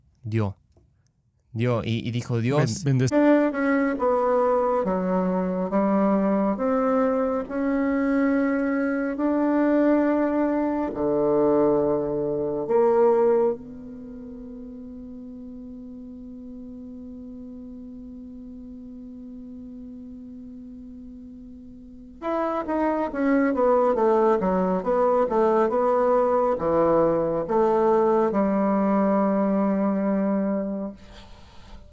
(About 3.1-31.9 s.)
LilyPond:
\new Staff \with { instrumentName = "bassoon" } { \time 4/4 \tempo 4 = 69 d'8 cis'8 b4 fis4 g4 | c'4 cis'2 d'4~ | d'4 d2 ais4 | b1~ |
b1~ | b2 e'8 dis'8 cis'8 b8 | a8 fis8 b8 a8 b4 e4 | a4 g2. | }